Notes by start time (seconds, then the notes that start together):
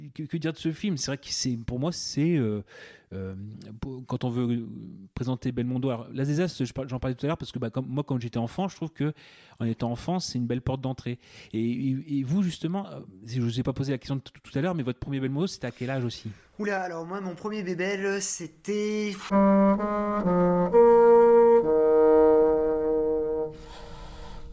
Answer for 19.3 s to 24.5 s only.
19.30 G3
19.76 G#3
20.22 F3
20.71 A#3
21.62 D#3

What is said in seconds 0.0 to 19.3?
que, dire de ce film? C'est vrai que c'est, pour moi, c'est euh, quand on veut présenter Belmondo. Alors, la j'en parlais tout à l'heure parce que bah, comme, moi, quand j'étais enfant, je trouve que en étant enfant, c'est une belle porte d'entrée. Et, vous, justement, je ne vous ai pas posé la question tout, tout à l'heure, mais votre premier Belmondo c'était à quel âge aussi? Oula, alors moi, mon premier bébé, c'était.